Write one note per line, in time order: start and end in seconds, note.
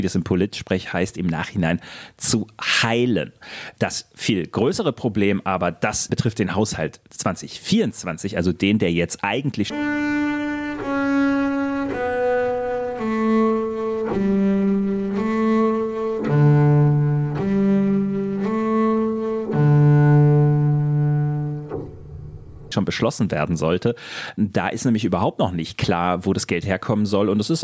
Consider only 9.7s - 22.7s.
9.70 10.79 D4
10.81 11.90 C#4
11.92 12.99 B3
12.99 14.08 A3
14.11 15.17 G3
15.17 16.26 A3
16.28 17.37 D3
17.38 18.45 G3
18.45 19.53 A3
19.53 21.71 D3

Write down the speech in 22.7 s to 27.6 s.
schon beschlossen werden sollte. Da ist nämlich überhaupt noch nicht klar, wo das Geld herkommen soll und es ist